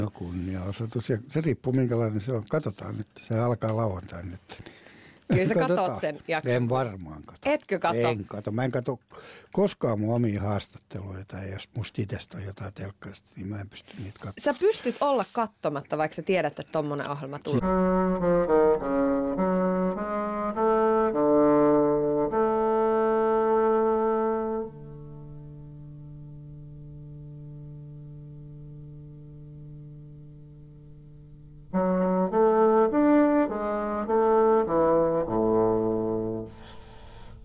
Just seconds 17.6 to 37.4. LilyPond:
\new Staff \with { instrumentName = "bassoon" } { \time 4/4 \tempo 4 = 102 fis4 f8 dis8 cis4 fis4 | gis4 a4 d2 | a1 | d1~ |
d1~ | d1 | fis4 a4 d'4 gis4 | a4 e4 a,2 | }